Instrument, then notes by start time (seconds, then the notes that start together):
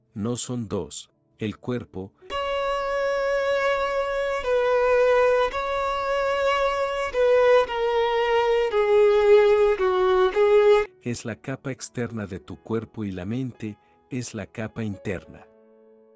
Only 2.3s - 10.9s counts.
violin
2.30 C#5
4.43 B4
5.51 C#5
7.13 B4
7.67 A#4
8.70 G#4
9.78 F#4
10.34 G#4